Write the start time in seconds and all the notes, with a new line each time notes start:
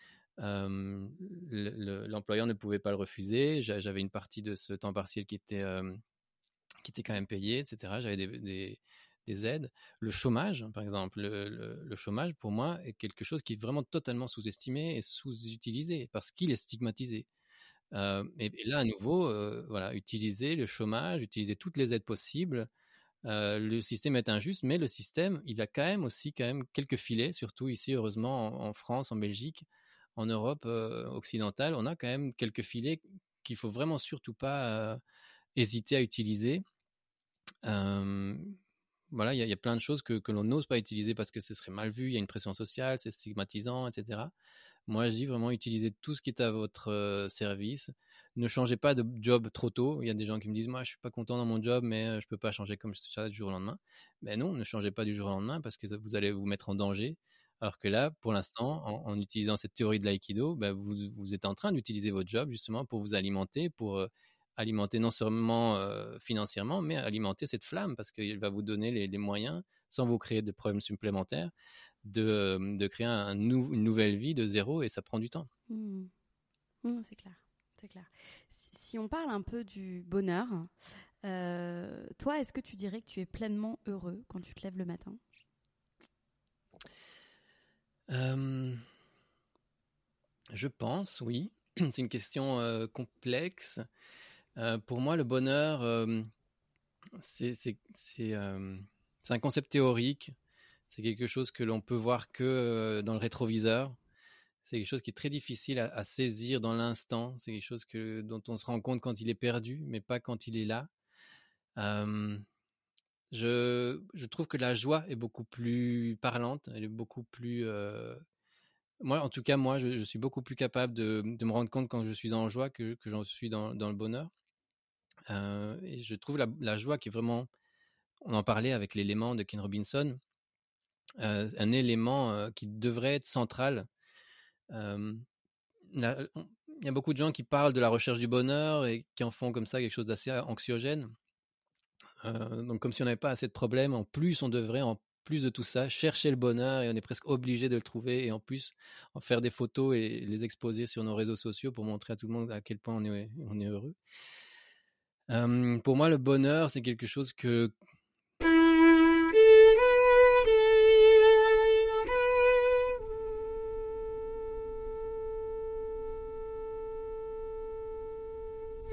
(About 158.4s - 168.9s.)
158.42 E4
159.32 A4
159.76 B4
160.45 A4
162.07 B4
162.98 A4